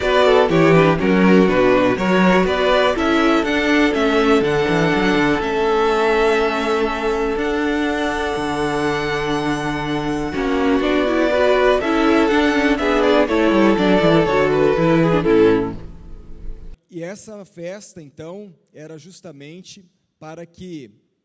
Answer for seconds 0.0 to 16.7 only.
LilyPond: <<
  \new Staff \with { instrumentName = "violin" } { \time 4/4 \tempo 4 = 122 d''4 cis''8 b'8 ais'4 b'4 | cis''4 d''4 e''4 fis''4 | e''4 fis''2 e''4~ | e''2. fis''4~ |
fis''1~ | fis''2 d''2 | e''4 fis''4 e''8 d''8 cis''4 | d''4 cis''8 b'4. a'4 | }
  \new Staff \with { instrumentName = "violin" } { \time 4/4 b'8 a'8 g'4 fis'2 | ais'4 b'4 a'2~ | a'1~ | a'1~ |
a'1~ | a'4 fis'2 b'4 | a'2 gis'4 a'4~ | a'2~ a'8 gis'8 e'4 | }
  \new Staff \with { instrumentName = "viola" } { \time 4/4 fis'4 e'8 d'8 cis'4 d'4 | fis'2 e'4 d'4 | cis'4 d'2 cis'4~ | cis'2. d'4~ |
d'1~ | d'4 cis'4 d'8 e'8 fis'4 | e'4 d'8 cis'8 d'4 e'4 | d'8 e'8 fis'4 e'8. d'16 cis'4 | }
  \new Staff \with { instrumentName = "cello" } { \time 4/4 b4 e4 fis4 b,4 | fis4 b4 cis'4 d'4 | a4 d8 e8 fis8 d8 a4~ | a2. d'4~ |
d'4 d2.~ | d4 ais4 b2 | cis'4 d'4 b4 a8 g8 | fis8 e8 d4 e4 a,4 | }
>>